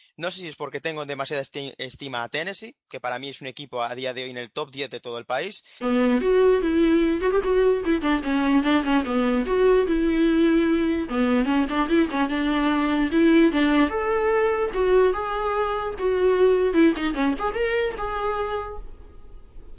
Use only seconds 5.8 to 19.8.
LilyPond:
\new Staff \with { instrumentName = "viola" } { \time 4/4 \tempo 4 = 148 b4 fis'4 e'4. fis'16 g'16 | fis'4 e'8 d'8 cis'4 d'8 cis'8 | b4 fis'4 e'2~ | e'4 b4 cis'8 d'8 e'8 cis'8 |
d'2 e'4 d'4 | a'2 fis'4 gis'4~ | gis'4 fis'2 e'8 dis'8 | cis'8 gis'8 ais'4 gis'2 | }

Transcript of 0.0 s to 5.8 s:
No sé si es porque tengo demasiada estima a Tennessee, que para mí es un equipo a día de hoy en el top 10 de todo el país.